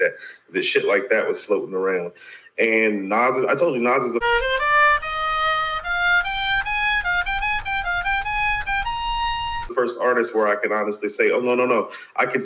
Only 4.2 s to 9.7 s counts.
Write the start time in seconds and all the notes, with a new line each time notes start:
4.21 A#4
4.40 C5
4.59 D5
5.01 D#5
5.83 F5
6.24 G5
6.65 G#5
7.04 F5
7.25 G5
7.40 G#5
7.65 G5
7.84 F5
8.04 G5
8.24 G#5
8.66 G5
8.84 A#5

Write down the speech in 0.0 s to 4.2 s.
that. That shit like that was floating around. And Nas, I told you, Nas is the